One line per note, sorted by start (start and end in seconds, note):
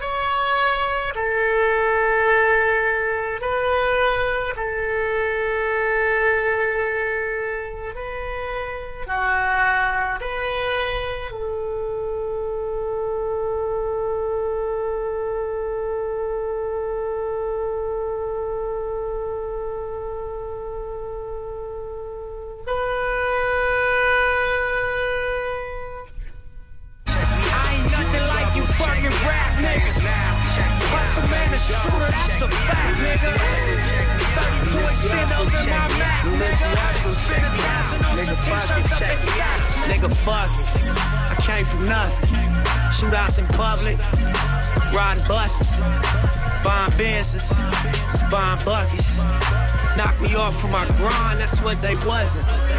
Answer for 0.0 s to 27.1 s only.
0.00 1.13 C#5
1.15 3.41 A4
3.41 4.54 B4
4.56 7.95 A4
7.95 9.06 B4
9.06 10.19 F#4
10.20 11.31 B4
11.31 22.63 A4
22.66 26.06 B4